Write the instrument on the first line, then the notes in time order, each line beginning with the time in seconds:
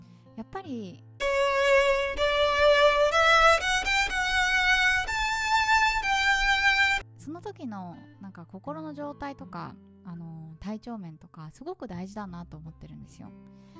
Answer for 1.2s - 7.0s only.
violin
1.20 C#5
2.16 D5
3.11 E5
3.60 F#5
3.84 G5
4.09 F#5
5.07 A5
6.02 G5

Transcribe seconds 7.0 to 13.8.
その時のなんか心の状態とかあの体調面とかすごく大事だなと思ってるんですよ。